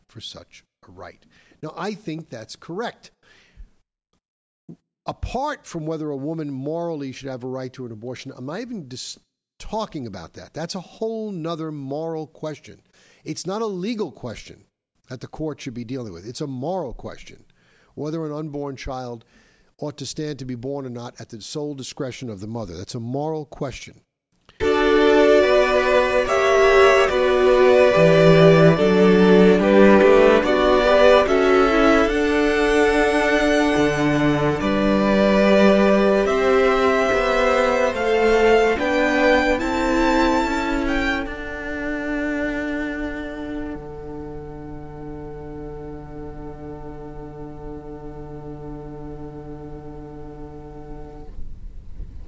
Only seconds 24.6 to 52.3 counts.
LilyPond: <<
  \new Staff \with { instrumentName = "violin" } { \time 4/4 \tempo 4 = 72 d''2 e''4 d''4~ | d''2 b'4 d''4 | e''4 fis''2. | d''2 e''2 |
f''4 g''4 a''4. g''8 | fis''1~ | fis''1~ | fis''1 | }
  \new Staff \with { instrumentName = "violin" } { \time 4/4 a'4 b'4 cis''4 b'4~ | b'4 a'4 g'4 fis'8 b'8 | a'1 | b'2 c''2~ |
c''4 b'4 a'2~ | a'1~ | a'1~ | a'1 | }
  \new Staff \with { instrumentName = "viola" } { \time 4/4 fis'2 g'4 fis'4 | g'4 d'2~ d'8 g'8 | fis'8 e'8 d'2.~ | d'4 g'2. |
a'4 d'4 e'2 | d'1~ | d'1~ | d'1 | }
  \new Staff \with { instrumentName = "cello" } { \time 4/4 d'4 b4 ais4 b4 | e4 fis4 g8 a8 b4 | cis'4 d'2 d4 | g2 c'4 b4 |
a4 b4 c'4 cis'4 | d'2. d4~ | d1~ | d1 | }
>>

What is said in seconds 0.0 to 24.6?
for such a right. Now, I think that's correct apart from whether a woman morally should have a right to an abortion, I'm not even dis- talking about that. That's a whole nother moral question. It's not a legal question that the court should be dealing with. It's a moral question. Whether an unborn child ought to stand to be born or not at the sole discretion of the mother. That's a moral question.